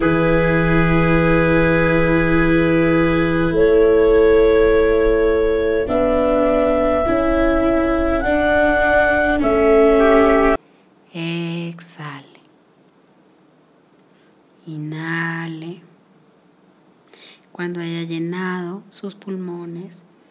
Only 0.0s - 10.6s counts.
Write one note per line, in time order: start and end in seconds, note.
0.00 3.50 E3
0.00 5.85 E4
0.00 3.53 G#4
0.00 3.54 B4
3.50 5.86 A3
3.50 9.98 A4
3.50 5.87 C#5
5.85 7.05 B3
5.85 7.03 D4
5.85 8.20 E5
7.06 8.23 C#4
7.06 8.24 E4
8.20 9.41 D4
8.20 9.39 D4
8.20 9.37 F#5
9.39 10.56 A3
9.39 10.56 C#4
9.39 10.56 E5
9.98 10.56 G4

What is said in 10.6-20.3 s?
Exhale. Inhale. Cuando haya llenado sus pulmones